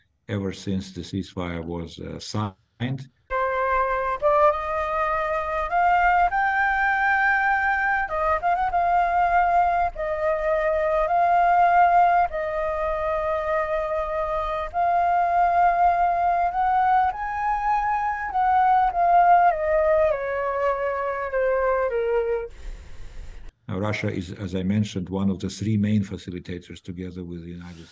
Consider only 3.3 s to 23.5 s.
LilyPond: \new Staff \with { instrumentName = "flute" } { \time 4/4 \tempo 4 = 100 c''4. d''8 dis''2 | f''4 g''2. | dis''8 f''16 fis''16 f''2 dis''4~ | dis''4 f''2 dis''4~ |
dis''2. f''4~ | f''2 fis''4 gis''4~ | gis''4 fis''4 f''4 dis''4 | cis''2 c''4 ais'4 | }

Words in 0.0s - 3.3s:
ever since the ceasefire was uh, signed.